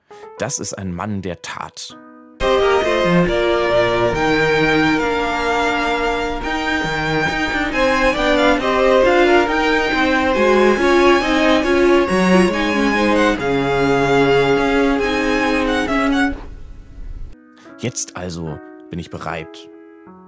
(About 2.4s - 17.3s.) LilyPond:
<<
  \new Staff \with { instrumentName = "violin" } { \time 4/4 \tempo 4 = 138 dis''2 d''2 | g''2 f''2~ | f''4~ f''16 g''2~ g''8.~ | g''16 gis''4 g''8 f''8 dis''4 f''8.~ |
f''16 g''2 gis''4.~ gis''16~ | gis''2~ gis''16 ais''4 gis''8.~ | gis''8. fis''8 f''2~ f''8.~ | f''4 gis''4. fis''8 e''8 fis''8 | }
  \new Staff \with { instrumentName = "violin" } { \time 4/4 c''8 ais'8 c''4 ais'2~ | ais'1~ | ais'1~ | ais'16 c''4 d''4 c''4. ais'16~ |
ais'4~ ais'16 c''2 cis''8.~ | cis''16 dis''4 cis''2~ cis''8.~ | cis''16 c''4 gis'2~ gis'8.~ | gis'1 | }
  \new Staff \with { instrumentName = "viola" } { \time 4/4 g'4 f'2. | dis'2 d'2~ | d'4~ d'16 dis'2~ dis'8.~ | dis'4~ dis'16 d'4 g'4 f'8.~ |
f'16 dis'2 fis'4 f'8.~ | f'16 dis'4 f'4 fis'8 f'8 dis'8 cis'16~ | cis'16 dis'4 cis'2~ cis'8.~ | cis'4 dis'2 cis'4 | }
  \new Staff \with { instrumentName = "cello" } { \time 4/4 c'8 ais8 a8 f8 ais4 ais,4 | dis2 ais2~ | ais4~ ais16 dis'4 dis4 dis'8 d'16~ | d'16 c'4 b4 c'4 d'8.~ |
d'16 dis'4 c'4 gis4 cis'8.~ | cis'16 c'4 cis'4 fis4 gis8.~ | gis4~ gis16 cis2~ cis8. | cis'4 c'2 cis'4 | }
>>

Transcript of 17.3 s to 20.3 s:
Jetzt also bin ich bereit.